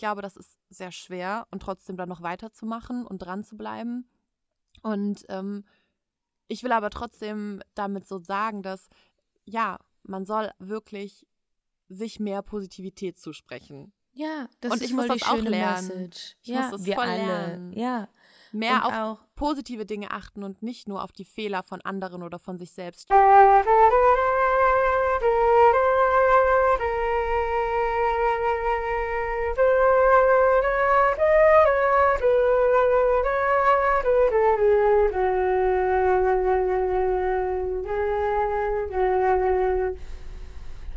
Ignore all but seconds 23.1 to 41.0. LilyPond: \new Staff \with { instrumentName = "flute" } { \time 4/4 \tempo 4 = 114 g'4 a'8 b'8 c''2 | ais'4 c''2 ais'4~ | ais'1~ | ais'16 c''2 cis''4 dis''8.~ |
dis''16 cis''4 b'2 cis''8.~ | cis''8. b'8 a'8 gis'4 fis'4~ fis'16~ | fis'1 | gis'2 fis'2 | }